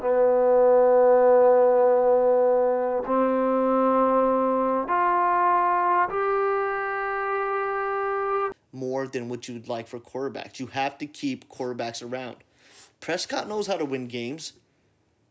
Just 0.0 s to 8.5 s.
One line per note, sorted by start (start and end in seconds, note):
0.00 3.03 B3
3.06 4.87 C4
4.87 6.09 F4
6.09 8.51 G4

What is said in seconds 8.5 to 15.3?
more than what you'd like for quarterbacks. You have to keep quarterbacks around. Prescott knows how to win games.